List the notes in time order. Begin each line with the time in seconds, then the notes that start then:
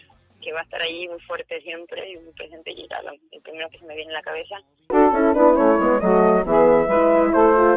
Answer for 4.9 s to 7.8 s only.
4.90 D4 F#4 A4
5.12 C#4 E4
5.33 B3 D4 E4 B4
5.54 A3 C#4 C#5
5.79 G#3 B3
6.00 F#3 A3 F#4 D#5
6.44 E3 B3 G#4 E5
6.86 G#3 E4 B4
7.32 A3 A4 C5
7.56 F4